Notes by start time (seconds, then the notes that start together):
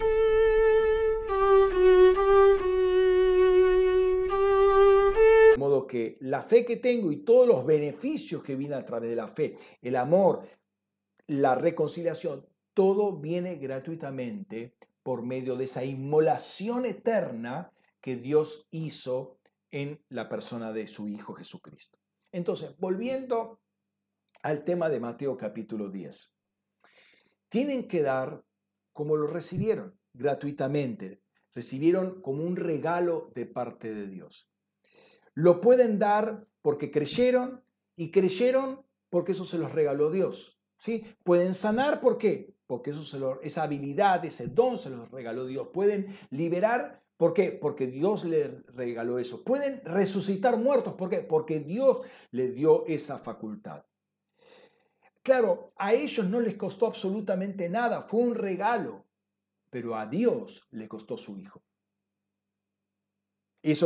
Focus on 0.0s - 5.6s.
0.00 A4
1.28 G4
1.72 F#4
2.15 G4
2.59 F#4
4.29 G4
5.15 A4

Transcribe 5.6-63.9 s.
modo que la fe que tengo y todos los beneficios que vienen a través de la fe, el amor, la reconciliación, todo viene gratuitamente por medio de esa inmolación eterna que Dios hizo en la persona de su Hijo Jesucristo. Entonces, volviendo al tema de Mateo capítulo 10 tienen que dar como lo recibieron, gratuitamente. Recibieron como un regalo de parte de Dios. Lo pueden dar porque creyeron y creyeron porque eso se los regaló Dios. ¿sí? Pueden sanar, ¿por qué? Porque eso se esa habilidad, ese don se los regaló Dios. Pueden liberar, ¿por qué? Porque Dios les regaló eso. Pueden resucitar muertos, ¿por qué? Porque Dios les dio esa facultad. Claro, a ellos no les costó absolutamente nada, fue un regalo, pero a Dios le costó su hijo. Eso